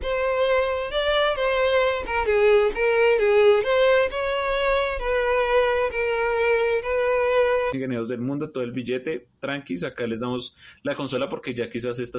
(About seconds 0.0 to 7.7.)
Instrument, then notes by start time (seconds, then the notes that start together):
violin
0.02 C5
0.91 D5
1.35 C5
2.06 A#4
2.26 G#4
2.75 A#4
3.18 G#4
3.63 C5
4.10 C#5
4.99 B4
5.91 A#4
6.82 B4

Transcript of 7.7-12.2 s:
ingenieros del mundo, todo el billete, tranquis, acá les damos la consola porque ya quizás esta